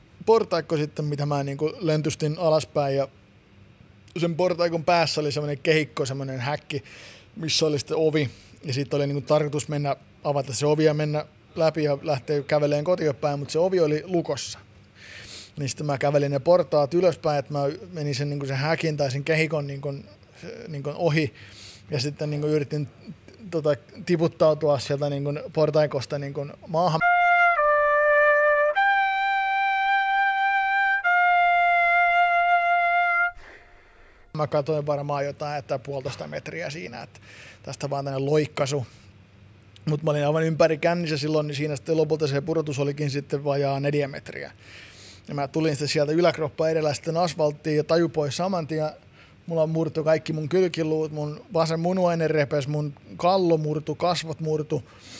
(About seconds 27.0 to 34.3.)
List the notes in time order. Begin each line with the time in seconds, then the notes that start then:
27.00 F5
27.57 D5
28.75 G5
31.03 F5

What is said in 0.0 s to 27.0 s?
portaikko sitten, mitä mä niin kuin löntystin alaspäin ja sen portaikon päässä oli semmoinen kehikko, semmoinen häkki, missä oli sitten ovi ja sitten oli niin kuin tarkoitus mennä, avata se ovi ja mennä läpi ja lähteä käveleen kotiopäin, mutta se ovi oli lukossa. Niin sitten mä kävelin ne portaat ylöspäin, että mä menin sen, niin kuin sen häkin tai sen kehikon niin kuin, niin kuin ohi ja sitten niin kuin yritin tota, tiputtautua sieltä niin kuin portaikosta niin kuin maahan.